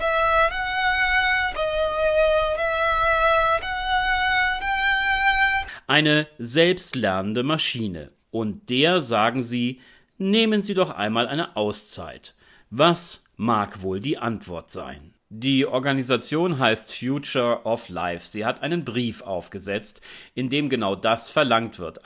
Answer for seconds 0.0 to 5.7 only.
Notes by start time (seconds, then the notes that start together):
0.00 E5
0.50 F#5
1.55 D#5
2.57 E5
3.62 F#5
4.60 G5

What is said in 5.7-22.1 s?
Eine selbstlernende Maschine. Und der sagen sie, nehmen Sie doch einmal eine Auszeit. Was mag wohl die Antwort sein? Die Organisation heißt Future of Life. Sie hat einen Brief aufgesetzt, in dem genau das verlangt wird.